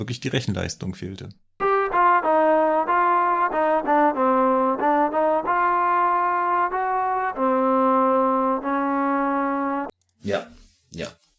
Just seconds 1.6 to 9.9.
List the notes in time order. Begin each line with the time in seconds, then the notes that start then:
1.60 G4
1.92 F4
2.23 D#4
2.87 F4
3.51 D#4
3.86 D4
4.14 C4
4.79 D4
5.11 D#4
5.46 F4
6.71 F#4
7.35 C4
8.61 C#4